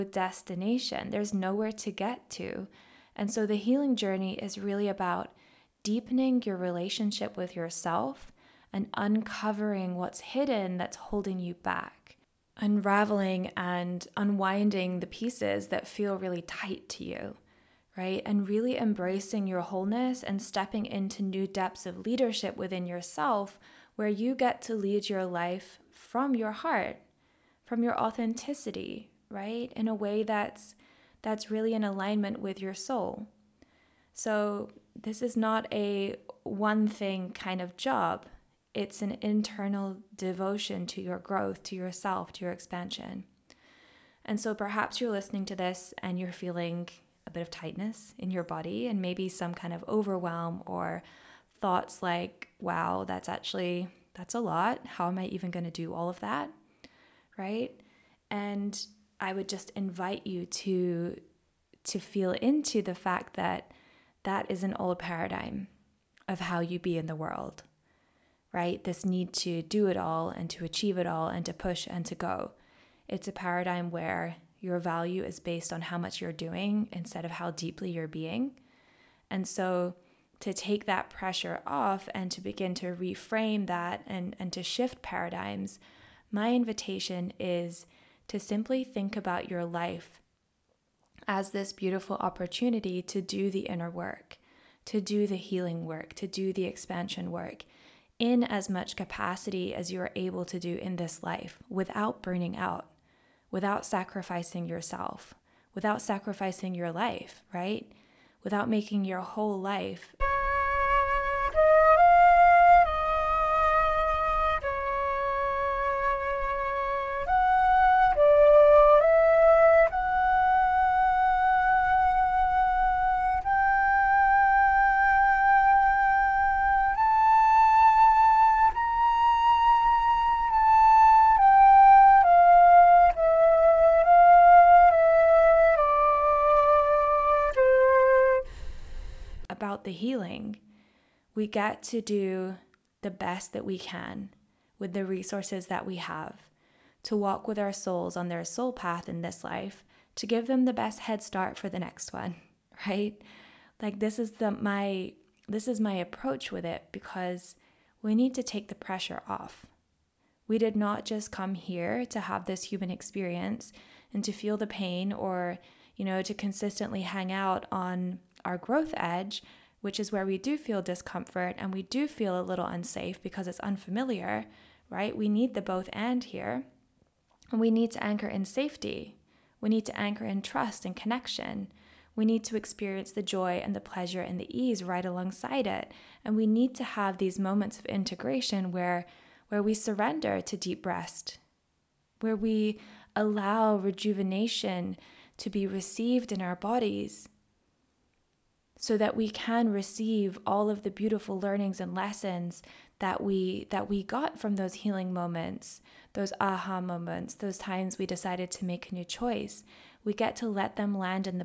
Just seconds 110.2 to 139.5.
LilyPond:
\new Staff \with { instrumentName = "flute" } { \time 4/4 \tempo 4 = 68 cis''4. dis''8 f''4 dis''4~ | dis''4 cis''2. | fis''4 d''4 e''4 fis''4~ | fis''2. g''4~ |
g''2. a''4~ | a''4 ais''2 a''4 | g''4 f''4 e''4 f''4 | e''4 d''2 c''4 | }